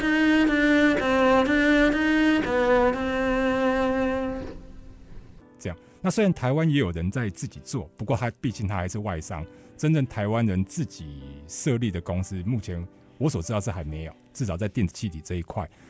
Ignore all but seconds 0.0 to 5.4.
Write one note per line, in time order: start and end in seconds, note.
0.00 0.47 D#4
0.47 0.97 D4
0.99 1.46 C4
1.46 1.92 D4
1.92 2.41 D#4
2.44 2.93 B3
2.93 4.41 C4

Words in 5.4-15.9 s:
这样。那虽然台湾也有人在自己做，不过它毕竟它还是外商。真正台湾人自己设立的公司，目前我所知道是还没有。至少在电子气体这一块，